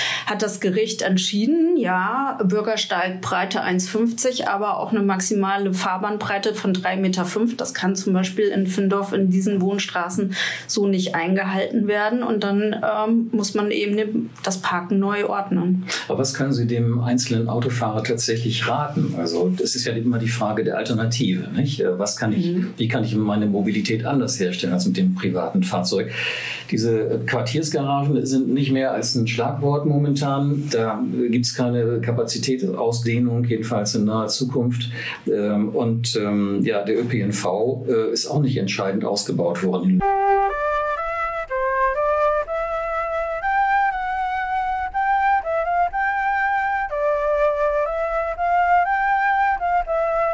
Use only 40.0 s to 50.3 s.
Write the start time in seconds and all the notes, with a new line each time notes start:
40.00 G4
40.49 D5
40.96 E5
41.49 C5
41.94 D5
42.46 E5
43.42 G5
43.91 F#5
44.93 G5
45.43 E5
45.64 F5
45.92 G5
46.90 D5
47.85 E5
48.37 F5
48.84 G5
49.59 F5
49.86 E5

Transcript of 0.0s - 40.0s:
hat das Gericht entschieden, ja, Bürgersteigbreite 1,50, aber auch eine maximale Fahrbahnbreite von 3,5 Meter. Das kann zum Beispiel in Findorf in diesen Wohnstraßen so nicht eingehalten werden. Und dann ähm, muss man eben das Parken neu ordnen. Aber was können Sie dem einzelnen Autofahrer tatsächlich raten? Also das ist ja immer die Frage der Alternative, nicht? Äh, Was kann ich, wie kann ich meine Mobilität anders herstellen als mit dem privaten Fahrzeug? Diese Quartiersgaragen sind nicht mehr als ein Schlagwort momentan. Da gibt es keine Kapazitätsausdehnung, jedenfalls in naher Zukunft. Ähm, Und ähm, ja, der ÖPNV äh, ist auch nicht entscheidend ausgebaut worden in den